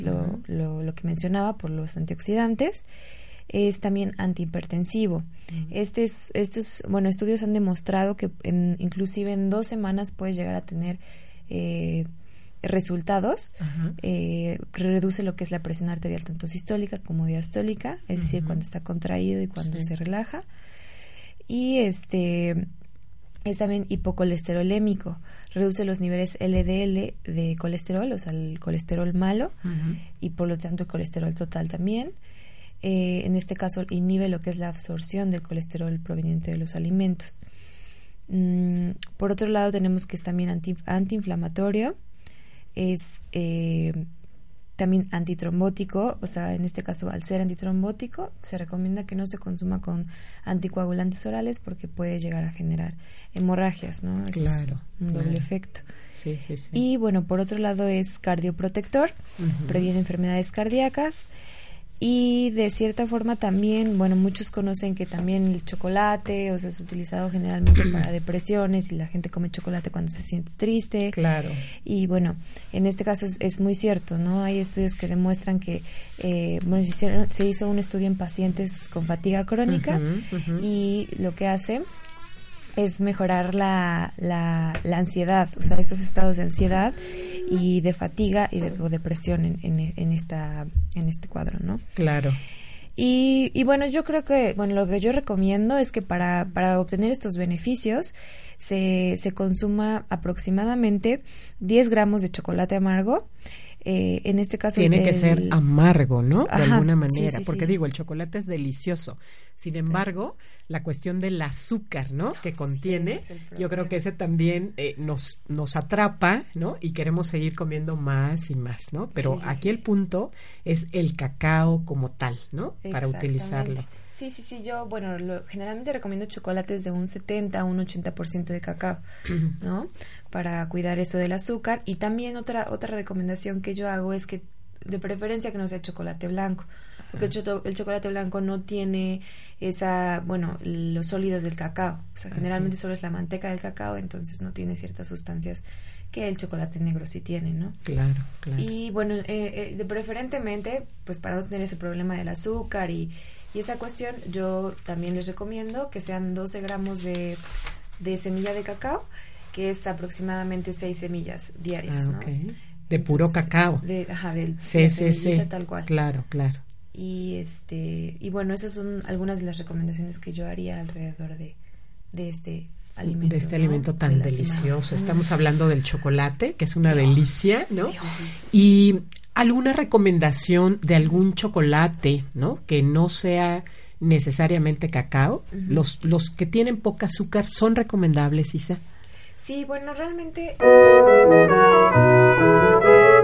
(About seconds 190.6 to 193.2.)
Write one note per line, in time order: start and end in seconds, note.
190.60 191.48 B3
190.60 190.83 B3
190.60 191.04 F#4
190.60 191.04 D#5
190.84 191.05 A#3
191.05 191.24 G#3
191.05 191.26 B4
191.05 191.28 E5
191.24 191.46 E3
191.24 191.46 G#4
191.24 191.48 D#5
191.46 191.93 F#3
191.46 191.71 F#4
191.46 191.90 A#4
191.46 191.91 C#5
191.71 191.93 E4
191.91 192.37 B2
191.91 192.37 D#4
191.91 192.37 F#4
191.91 192.79 B4
192.37 192.59 E3
192.37 192.83 E4
192.37 192.61 G#4
192.60 192.82 F#3
192.60 192.82 A4
192.80 193.03 G#3
192.80 193.24 G#4
192.80 193.01 B4
192.80 193.24 E5
193.01 193.24 A3
193.01 193.23 C#5